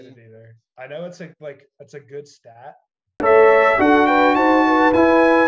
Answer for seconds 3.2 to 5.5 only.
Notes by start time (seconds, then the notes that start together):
3.20 A3 A4 C#5 E5
3.78 D4 F#4 A4 F#5
4.06 B4 G5
4.35 D#4 C5 A5
4.66 B4
4.93 E4 G#5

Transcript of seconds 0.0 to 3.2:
it either. I know it's a like it's a good stat